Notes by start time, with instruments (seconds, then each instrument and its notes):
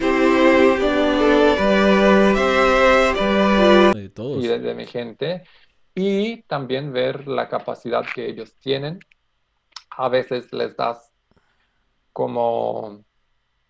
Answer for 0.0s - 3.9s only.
0.00 cello C4, viola E4, violin G4 C5
0.78 cello B3, viola D4, violin D5
1.18 violin A4
1.56 cello G3, viola G4, violin B4
2.34 cello C4, violin C5 E5
3.14 cello G3, violin B4 D5
3.57 viola F4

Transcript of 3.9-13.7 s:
De todos. Y de mi gente. Y también ver la capacidad que ellos tienen a veces les das como